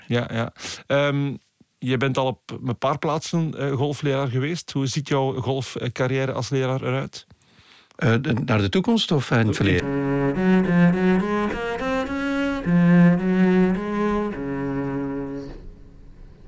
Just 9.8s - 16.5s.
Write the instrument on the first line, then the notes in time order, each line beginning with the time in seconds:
cello
9.80 C#3
10.35 F#3
10.66 F3
10.93 F#3
11.20 G#3
11.52 A#3
11.79 C4
12.06 C#4
12.65 F3
13.18 F#3
13.75 G#3
14.35 C#3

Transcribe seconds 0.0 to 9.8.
Ja, ja. Um, je bent al op een paar plaatsen golfleraar geweest. Hoe ziet jouw golfcarrière als leraar eruit? Uh, naar de toekomst of in het verleden?